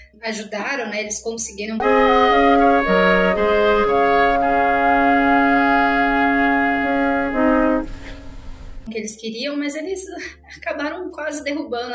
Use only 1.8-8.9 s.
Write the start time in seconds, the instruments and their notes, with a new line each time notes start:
1.80 bassoon C4, clarinet G#4, oboe D#5, flute G#5
2.07 flute F#5
2.30 bassoon C#4, flute F5
2.60 oboe C#5
2.83 bassoon F#3, clarinet A#4, flute D#5
3.33 bassoon G#3, clarinet G#4, oboe C5
3.84 bassoon C#3, oboe C#5, flute F5
4.36 clarinet C#4, oboe G#4
6.82 bassoon C#4
7.31 bassoon C4, clarinet D#4, flute D#5